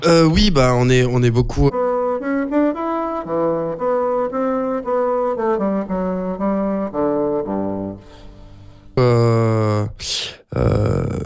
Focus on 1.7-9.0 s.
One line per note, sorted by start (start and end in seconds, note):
1.70 2.19 B3
2.19 2.45 C#4
2.50 2.74 D4
2.74 3.25 E4
3.25 3.77 E3
3.77 4.29 B3
4.31 4.83 C4
4.84 5.36 B3
5.36 5.58 A3
5.58 5.84 G3
5.88 6.38 F#3
6.38 6.90 G3
6.91 7.43 D3
7.44 7.96 G2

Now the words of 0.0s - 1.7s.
Euh, oui, bah on est on est beaucoup.